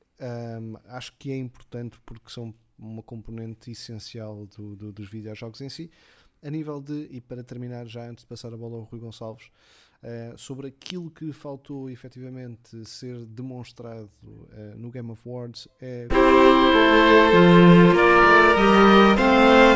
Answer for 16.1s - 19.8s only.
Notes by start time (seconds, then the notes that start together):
16.10 C4 E4 G4 C5
16.73 A3 A4
17.32 F3 F4
17.91 A#3 A#4 D5
18.25 A3
18.55 G3 G4 D#5
19.16 A3 C4 C5 F5